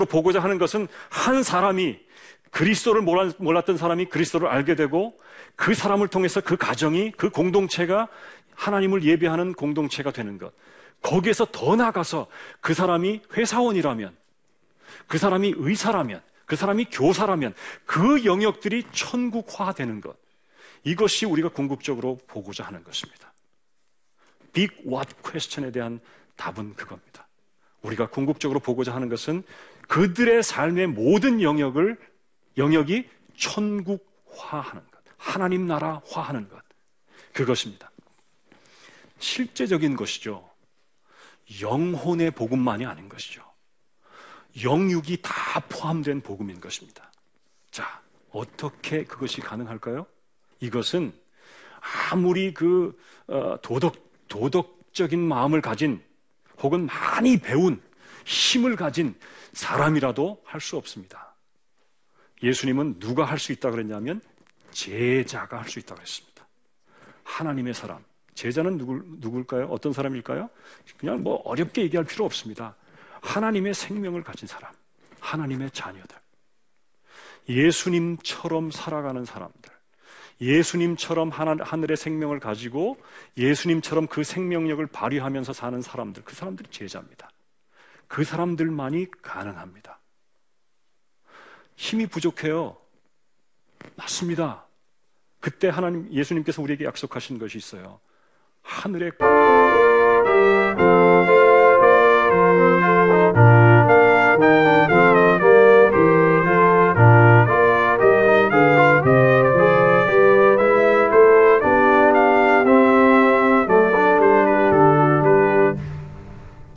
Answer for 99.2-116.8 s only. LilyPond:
<<
  \new Staff \with { instrumentName = "trumpet" } { \time 4/4 \tempo 4 = 116 d''2 e''4 f''4~ | f''4 d''4 c''2 | ais'4 f''4 g''4 f''8 dis''8 | d''4 c''2 ais'4 |
d''4 dis''4 f''4 dis''8. d''16~ | d''2 e''4 c''4 | d''4 f''4 e''2 | d''4 c''8 b'8 a'4 b'4 | }
  \new Staff \with { instrumentName = "horn" } { \time 4/4 a'4 ais'2 a'4 | c''4. ais'4. a'4 | f'4 ais'2 a'4 | ais'2 a'4 f'4 |
ais'2 b'4 c''4~ | c''4 b'2 a'4 | g'1 | a'4. g'4 fis'8 g'4 | }
  \new Staff \with { instrumentName = "trombone" } { \time 4/4 f'2 g'4 c'4 | f'2~ f'8 c'8 f'8 dis'8 | d'2 dis'8 d'8 c'4 | ais4 g'4 f'4 d'4 |
f'4 g'8 dis'8 gis'8 f'8 g'4 | gis'4 g'4 e'2 | d'2 c'2 | a8 d'2.~ d'8 | }
  \new Staff \with { instrumentName = "tuba" } { \time 4/4 d'8 c'8 ais4 g4 f4 | a4 ais4 f2 | ais,4 ais4 dis4 f4 | g4 e4 f4 ais,4 |
ais4 g4 d4 c4 | f4 g4 gis4 a4 | b2 c'2 | fis4 g4 d4 g4 | }
>>